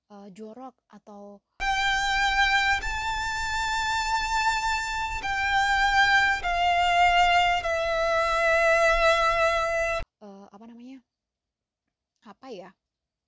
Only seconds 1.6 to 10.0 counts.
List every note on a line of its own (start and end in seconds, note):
1.60 2.80 G5
2.82 5.22 A5
5.22 6.42 G5
6.43 7.63 F5
7.63 10.03 E5